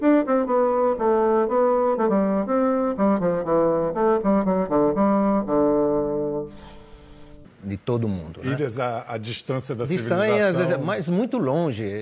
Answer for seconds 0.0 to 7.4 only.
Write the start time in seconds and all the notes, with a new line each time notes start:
0.00 D4
0.26 C4
0.46 B3
0.98 A3
1.48 B3
1.97 A3
2.09 G3
2.46 C4
2.97 G3
3.19 F3
3.44 E3
3.94 A3
4.23 G3
4.44 F#3
4.69 D3
4.95 G3
5.45 D3